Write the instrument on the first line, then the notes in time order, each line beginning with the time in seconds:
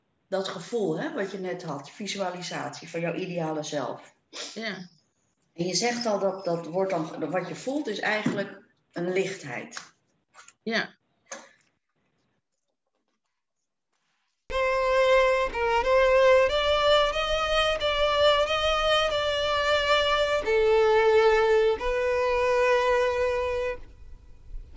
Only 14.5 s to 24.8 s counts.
violin
14.50 C5
15.53 A#4
15.83 C5
16.49 D5
17.12 D#5
17.80 D5
18.46 D#5
19.10 D5
20.45 A4
21.79 B4